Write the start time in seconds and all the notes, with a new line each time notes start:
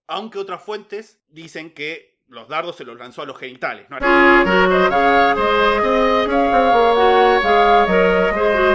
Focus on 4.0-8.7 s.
4.00 C#4 F4 G#4 C#5
4.44 F#3 F#4 A#4
4.69 C5 D#5
4.89 C#3 G#4 C#5 F5
5.35 G#3 C5 D#5
5.82 C4 D#5
6.26 C#4 C#5 F5
6.51 C4
6.72 A#3
6.94 F#4 F#5
7.42 G#3 G#4 F5
7.86 F#3 A#4 D#5
8.30 G#3 G#4 C5
8.54 F#4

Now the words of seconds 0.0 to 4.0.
Aunque otras fuentes dicen que los dardos se los lanzó a los genitales, no a